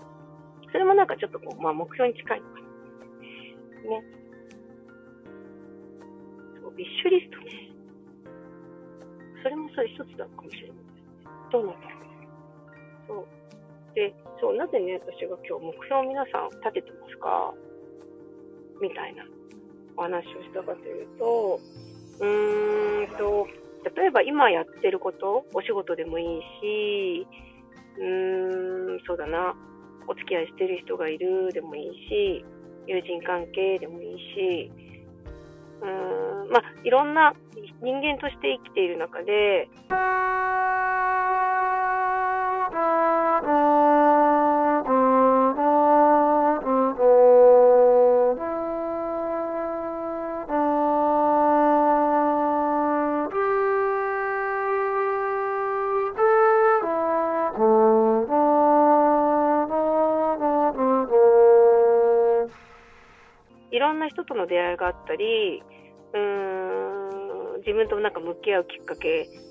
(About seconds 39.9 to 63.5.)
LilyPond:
\new Staff \with { instrumentName = "trombone" } { \time 4/4 \tempo 4 = 85 fis'1 | e'4 d'2 c'4 | d'4. c'8 b2 | e'2. d'4~ |
d'2. g'4~ | g'2. a'4 | e'4 a4 d'2 | dis'4 d'8 c'8 ais2 | }